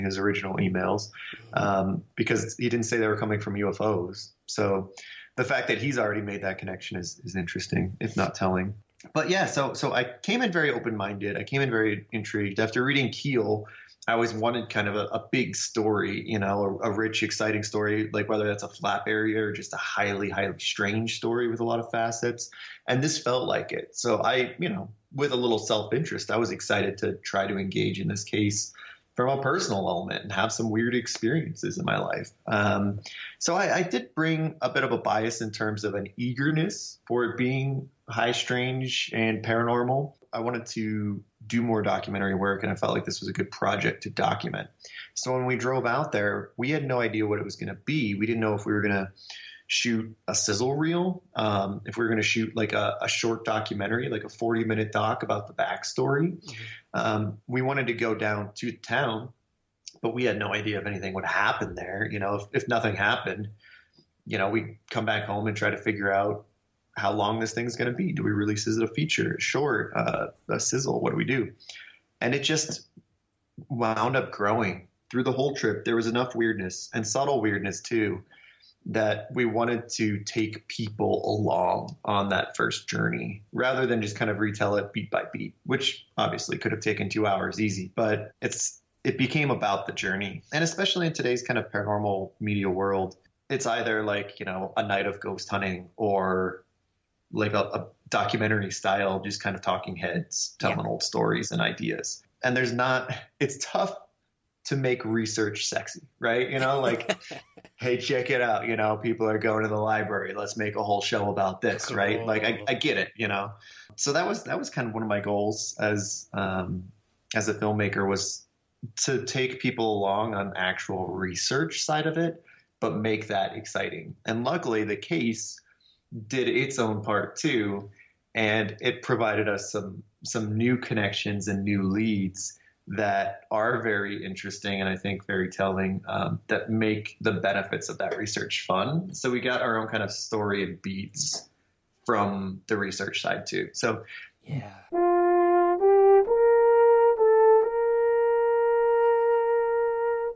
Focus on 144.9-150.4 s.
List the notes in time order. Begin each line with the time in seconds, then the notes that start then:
144.92 F4
145.78 G4
146.27 A#4
147.17 A4
147.63 A#4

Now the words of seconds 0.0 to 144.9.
his original emails, um, because he didn't say they were coming from UFOs. So the fact that he's already made that connection is, is interesting, if not telling. But yeah, so so I came in very open minded. I came in very intrigued after reading Keel. I always wanted kind of a, a big story, you know, a, a, rich, exciting story, like whether that's a flap area or just a highly, highly strange story with a lot of facets. And this felt like it. So I, you know, with a little self interest, I was excited to try to engage in this case from a personal element and have some weird experiences in my life. Um, so I, I, did bring a bit of a bias in terms of an eagerness for it being high strange and paranormal. I wanted to do more documentary work, and I felt like this was a good project to document. So when we drove out there, we had no idea what it was going to be. We didn't know if we were going to shoot a sizzle reel, um, if we were going to shoot like a, a, short documentary, like a 40 minute doc about the backstory. Mm-hmm. Um, we wanted to go down to town, but we had no idea if anything would happen there. You know, if, if nothing happened, you know, we'd come back home and try to figure out how long this thing's going to be. Do we release as a feature, short, uh, a sizzle? What do we do? And it just wound up growing through the whole trip. There was enough weirdness and subtle weirdness too that we wanted to take people along on that first journey rather than just kind of retell it beat by beat, which obviously could have taken two hours easy, but it's it became about the journey. And especially in today's kind of paranormal media world, it's either like, you know, a night of ghost hunting or like a, a documentary style, just kind of talking heads, telling yeah. old stories and ideas. And there's not, it's tough to make research sexy, right? You know, like, hey, check it out. You know, people are going to the library. Let's make a whole show about this, right? Like, I, I get it. You know, so that was that was kind of one of my goals as um, as a filmmaker was to take people along on actual research side of it, but make that exciting. And luckily, the case did its own part too, and it provided us some some new connections and new leads that are very interesting and I think very telling um, that make the benefits of that research fun. So we got our own kind of story and beats from the research side too. So yeah,